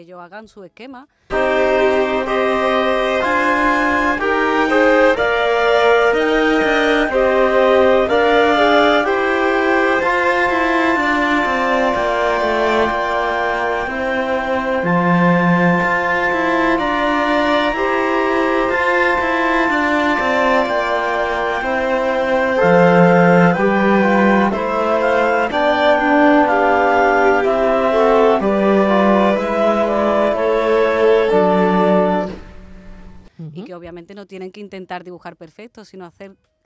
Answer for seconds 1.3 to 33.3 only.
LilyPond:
<<
  \new Staff \with { instrumentName = "clarinet" } { \time 4/4 \tempo 4 = 62 c''4 dis''4 gis''4 g''4 | f''4 g''4 dis''4 f''4 | g''4 a''2 g''4~ | g''2 a''2 |
ais''2 a''2 | g''2 f''4 g''4 | e''8 f''8 g''4 f''4 e''4 | d''4 e''8 d''8 cis''4 d''4 | }
  \new Staff \with { instrumentName = "violin" } { \time 4/4 g'4 c''2 ais'8 c''8 | d''4 dis''4 g'4 d''4 | c''2 d''2~ | d''4 c''2. |
d''4 c''2 d''4~ | d''4 c''2 b'4 | c''4 d''8 d'8 g'4. a'8 | b'2 a'2 | }
  \new Staff \with { instrumentName = "trombone" } { \time 4/4 dis'4 g'4 f'4 g'8 gis'8 | ais'2 c''4 ais'8 gis'8 | g'4 f'2.~ | f'4 e'4 f'2~ |
f'4 g'4 f'2~ | f'4 e'4 a'4 g'8 f'8 | e'4 d'2 e'8 fis'8 | g'8 f'8 e'2 d'4 | }
  \new Staff \with { instrumentName = "cello" } { \time 4/4 c'2 d'4 dis'4 | ais4 dis'8 d'8 c'4 d'4 | e'4 f'8 e'8 d'8 c'8 ais8 a8 | ais4 c'4 f4 f'8 e'8 |
d'4 e'4 f'8 e'8 d'8 c'8 | ais4 c'4 f4 g4 | a4 b2 c'4 | g4 gis4 a4 fis4 | }
>>